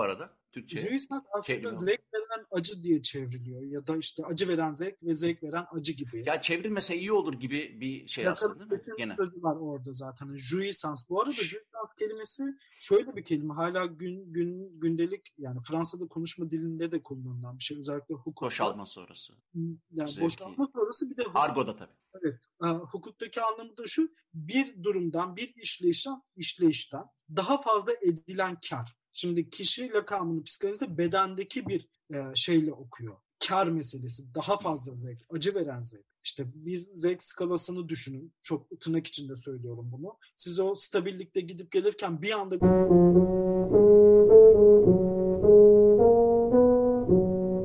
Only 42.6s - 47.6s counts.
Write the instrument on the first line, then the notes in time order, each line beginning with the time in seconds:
tuba
42.61 F#3
42.88 F3
43.13 F#3
43.71 G#3
44.28 A3
44.53 G#3
44.85 F#3
45.42 G#3
45.98 A#3
46.51 B3
47.09 F#3